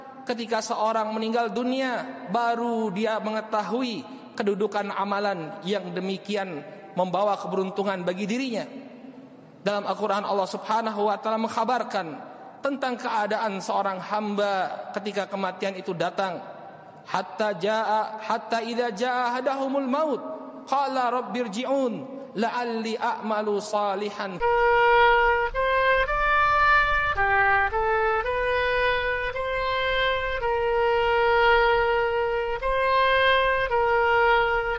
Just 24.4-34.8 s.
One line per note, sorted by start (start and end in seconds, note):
24.40 25.49 A#4
25.54 26.07 C5
26.07 27.15 D5
27.15 27.70 G4
27.71 28.24 A4
28.24 29.33 B4
29.33 30.40 C5
30.40 32.59 A#4
32.61 33.69 C5
33.69 34.78 A#4